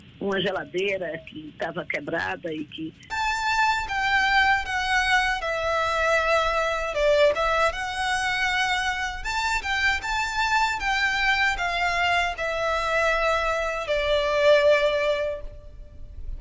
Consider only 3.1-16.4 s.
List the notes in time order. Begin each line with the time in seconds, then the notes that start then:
3.10 A5
3.88 G5
4.65 F#5
5.41 E5
6.94 D5
7.35 E5
7.72 F#5
9.23 A5
9.62 G5
10.02 A5
10.79 G5
11.57 F5
12.37 E5
13.87 D5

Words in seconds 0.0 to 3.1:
uma geladeira que estava quebrada e que